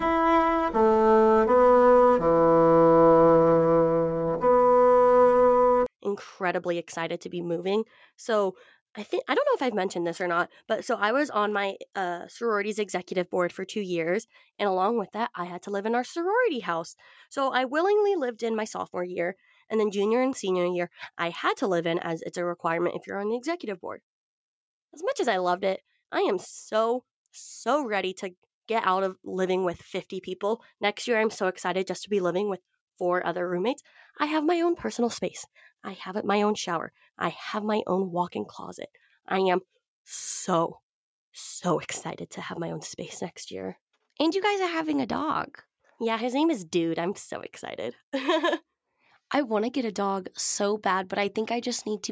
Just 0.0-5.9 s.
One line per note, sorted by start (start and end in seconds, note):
0.00 0.72 E4
0.73 1.46 A3
1.46 2.19 B3
2.19 4.38 E3
4.39 5.86 B3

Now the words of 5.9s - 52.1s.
incredibly excited to be moving. So I think, I don't know if I've mentioned this or not, but so I was on my uh, sorority's executive board for two years. And along with that, I had to live in our sorority house. So I willingly lived in my sophomore year. And then junior and senior year, I had to live in as it's a requirement if you're on the executive board. As much as I loved it, I am so, so ready to get out of living with 50 people. Next year, I'm so excited just to be living with four other roommates. I have my own personal space. I have my own shower. I have my own walk in closet. I am so, so excited to have my own space next year. And you guys are having a dog. Yeah, his name is Dude. I'm so excited. I want to get a dog so bad, but I think I just need to